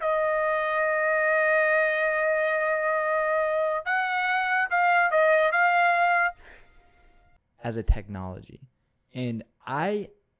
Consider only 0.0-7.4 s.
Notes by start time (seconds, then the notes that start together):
0.00 D#5
3.85 F#5
4.70 F5
5.10 D#5
5.51 F5